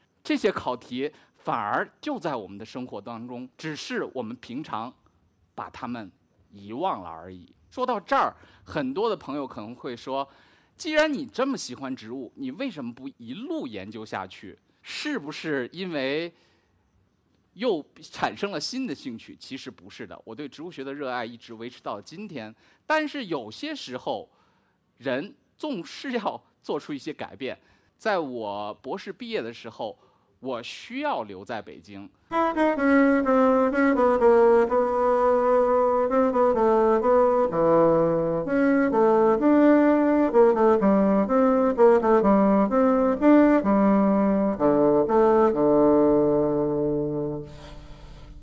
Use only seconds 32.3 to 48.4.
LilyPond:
\new Staff \with { instrumentName = "bassoon" } { \time 4/4 \tempo 4 = 127 e'8 dis'8 cis'4 c'4 cis'8 b8 | ais4 b2. | c'8 b8 a4 b4 e4~ | e4 cis'4 a4 d'4~ |
d'4 ais8 a8 g4 c'4 | ais8 a8 g4 c'4 d'4 | g2 d4 a4 | d1 | }